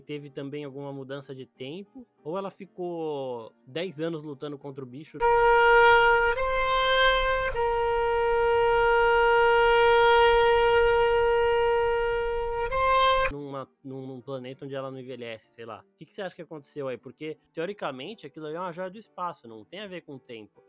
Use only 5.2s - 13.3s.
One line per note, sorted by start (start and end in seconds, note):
5.20 6.35 A#4
6.35 7.51 C5
7.54 12.70 A#4
12.70 13.28 C5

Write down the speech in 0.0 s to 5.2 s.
teve também alguma mudança de tempo, ou ela ficou 10 anos lutando contra o bicho